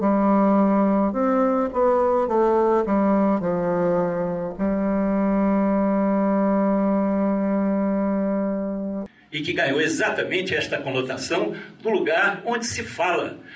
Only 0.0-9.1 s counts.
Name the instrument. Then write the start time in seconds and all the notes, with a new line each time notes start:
bassoon
0.00 G3
1.12 C4
1.73 B3
2.27 A3
2.86 G3
3.40 F3
4.57 G3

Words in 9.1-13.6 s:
e que ganhou exatamente esta conotação do lugar onde se fala,